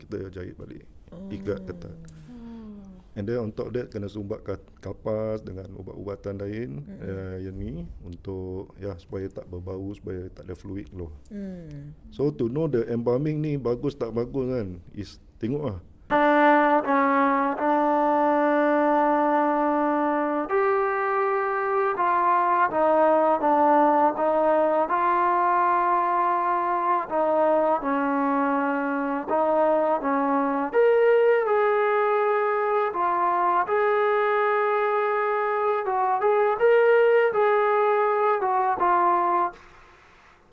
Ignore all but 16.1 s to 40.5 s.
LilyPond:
\new Staff \with { instrumentName = "trombone" } { \time 4/4 \tempo 4 = 82 d'4 cis'4 d'2~ | d'2 g'2 | f'4 dis'4 d'4 dis'4 | f'2. dis'4 |
cis'2 dis'4 cis'4 | ais'4 gis'2 f'4 | gis'2. fis'8 gis'8 | ais'4 gis'4. fis'8 f'4 | }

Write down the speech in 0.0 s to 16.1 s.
kita jahit balik. Ikat ketat. And then on top that kena sumbat ka- kapas dengan ubat-ubatan lain mm. uh, yang ni untuk ya supaya tak berbau supaya tak ada fluid keluar. Hmm. So to know the embalming ni bagus tak bagus kan is tengok lah